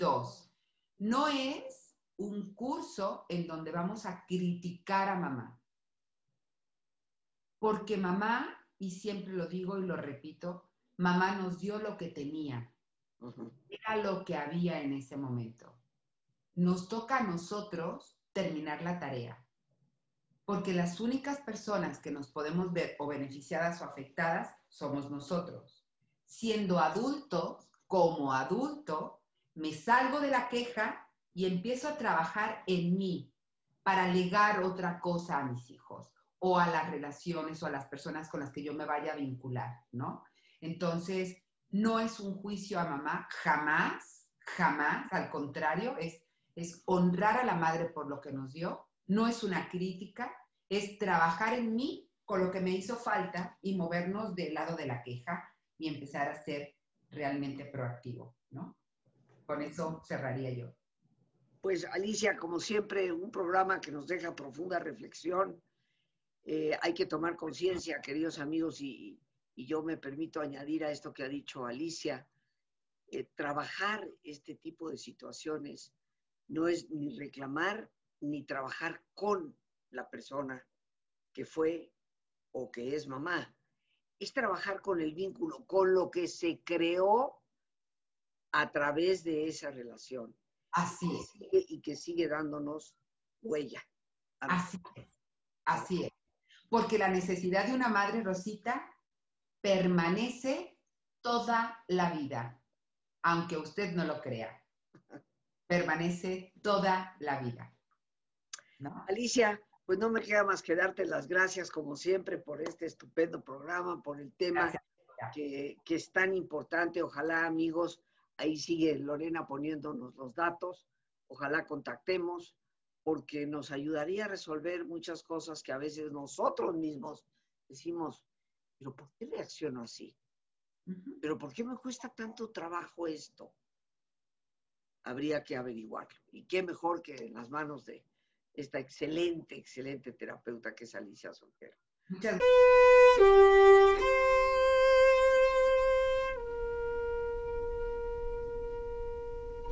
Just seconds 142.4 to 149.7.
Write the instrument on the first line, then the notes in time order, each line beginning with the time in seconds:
violin
142.40 B4
143.18 G4
144.00 C5
146.35 A#4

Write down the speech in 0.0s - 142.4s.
dos, no es un curso en donde vamos a criticar a mamá. Porque mamá, y siempre lo digo y lo repito, mamá nos dio lo que tenía. Era lo que había en ese momento. Nos toca a nosotros terminar la tarea. Porque las únicas personas que nos podemos ver o beneficiadas o afectadas somos nosotros. Siendo adultos, como adulto, me salgo de la queja y empiezo a trabajar en mí para legar otra cosa a mis hijos o a las relaciones o a las personas con las que yo me vaya a vincular, ¿no? Entonces, no es un juicio a mamá, jamás, jamás, al contrario, es, honrar a la madre por lo que nos dio, no es una crítica, es trabajar en mí con lo que me hizo falta y movernos del lado de la queja y empezar a ser realmente proactivo, ¿no? Con eso cerraría yo. Pues Alicia, como siempre, un programa que nos deja profunda reflexión. Eh, hay que tomar conciencia, queridos amigos, y, yo me permito añadir a esto que ha dicho Alicia, eh, trabajar este tipo de situaciones no es ni reclamar ni trabajar con la persona que fue o que es mamá. Es trabajar con el vínculo, con lo que se creó a través de esa relación. Así es. y que sigue dándonos huella. Así es. Así es. Porque la necesidad de una madre, Rosita, permanece toda la vida, aunque usted no lo crea. Permanece toda la vida. Alicia, pues no me queda más que darte las gracias, como siempre, por este estupendo programa, por el tema que, que, es tan importante. Ojalá, amigos, ahí sigue Lorena poniéndonos los datos. Ojalá contactemos porque nos ayudaría a resolver muchas cosas que a veces nosotros mismos decimos, pero ¿por qué reacciono así? ¿Pero por qué me cuesta tanto trabajo esto? Habría que averiguarlo. Y qué mejor que en las manos de esta excelente, excelente terapeuta que es Alicia Soltero. Muchas